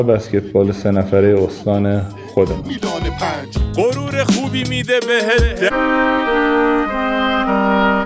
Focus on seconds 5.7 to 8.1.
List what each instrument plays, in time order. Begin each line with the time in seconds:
5.70 bassoon C4, clarinet D#4, oboe G4, flute D#5
6.25 bassoon A#3, clarinet D4
6.85 bassoon G#3, clarinet C4, oboe C5
7.46 bassoon G3, oboe A#4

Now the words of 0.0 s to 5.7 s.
بسکتبال سه نفره استان خودمون. غرور خوبی میده به